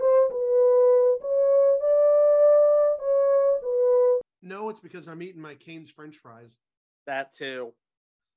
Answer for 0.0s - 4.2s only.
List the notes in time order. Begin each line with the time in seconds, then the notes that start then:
0.00 C5
0.30 B4
1.21 C#5
1.79 D5
2.99 C#5
3.62 B4